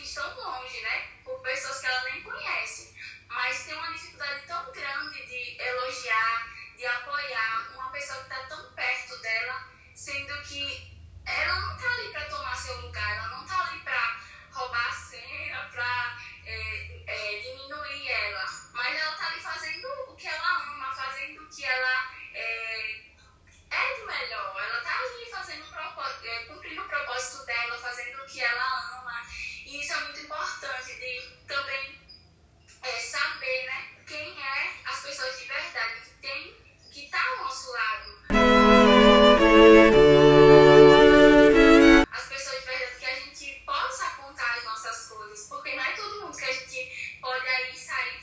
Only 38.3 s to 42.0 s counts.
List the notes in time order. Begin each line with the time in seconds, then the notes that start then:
38.30 G#3 B3 B4 E5
38.86 D5
39.37 A3 E4 A4 C#5
39.91 D3 F#4 D5
40.98 D4
41.51 C#4 E4 E5
41.80 F#5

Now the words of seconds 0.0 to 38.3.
estão longe, né? Por pessoas que ela nem conhece. Mas tem uma dificuldade tão grande de elogiar, de apoiar uma pessoa que está tão perto dela, sendo que ela não está ali para tomar seu lugar, ela não está ali para roubar a cena, para é, é, diminuir ela, mas ela está ali fazendo o que ela ama, fazendo o que ela é, é do melhor. Ela está ali fazendo é, cumprindo o propósito dela, fazendo o que ela ama. E isso é muito importante de também é, saber né, quem é as pessoas de verdade que tem, que está ao nosso lado